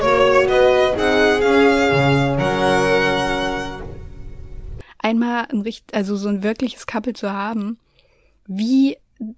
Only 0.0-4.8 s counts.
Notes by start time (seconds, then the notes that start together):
0.00 A#3 F#4 C#5
0.46 B3 B4 D#5
0.92 C4 D#4 G#4 F#5
1.40 C#4 F5
1.91 C#3
2.37 F#3 A#4 F#5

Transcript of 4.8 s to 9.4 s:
einmal ein richtig, also so ein wirkliches Couple zu haben. Wie